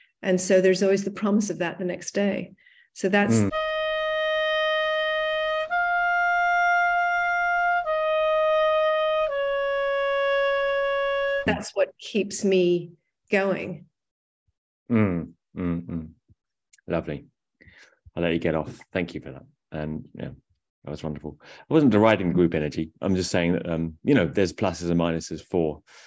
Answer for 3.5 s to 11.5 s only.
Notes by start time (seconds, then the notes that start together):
3.51 D#5
5.69 F5
7.84 D#5
9.28 C#5